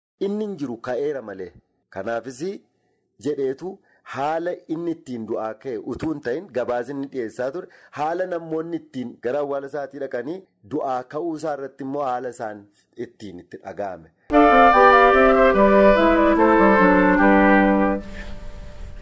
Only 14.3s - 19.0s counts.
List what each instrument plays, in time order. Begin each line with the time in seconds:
14.30 bassoon D4, clarinet A4, oboe D5, flute F5
14.50 bassoon C4
14.72 bassoon B3, clarinet G4, flute G5
14.92 flute F5
15.12 bassoon C4, flute E5
15.35 oboe C5
15.53 bassoon G3, oboe B4, flute D5
15.94 bassoon G#3, clarinet E4, flute E5
16.16 flute D5
16.35 bassoon A3, oboe A4, flute C5
16.58 bassoon G3
16.76 bassoon F#3, clarinet D4
17.17 bassoon G3, oboe G4, flute B4